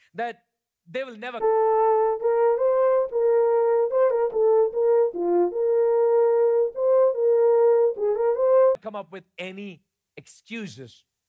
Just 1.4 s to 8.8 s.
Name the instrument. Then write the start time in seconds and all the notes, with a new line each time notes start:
horn
1.40 A4
2.20 A#4
2.57 C5
3.11 A#4
3.90 C5
4.10 A#4
4.32 A4
4.72 A#4
5.13 F4
5.51 A#4
6.74 C5
7.14 A#4
7.96 G#4
8.15 A#4
8.35 C5